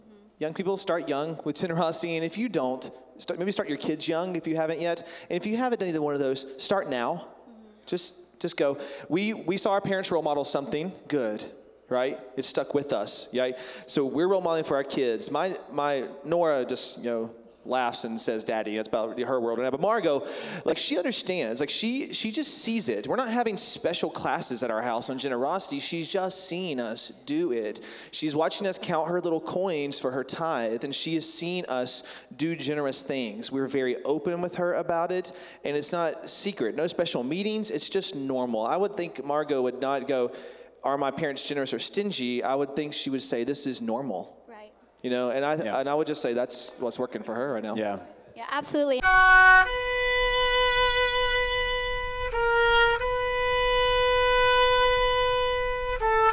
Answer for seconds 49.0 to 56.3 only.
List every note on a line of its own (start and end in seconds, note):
49.02 49.65 F#4
49.65 52.32 B4
52.32 52.98 A#4
52.99 55.99 B4
56.00 56.33 A4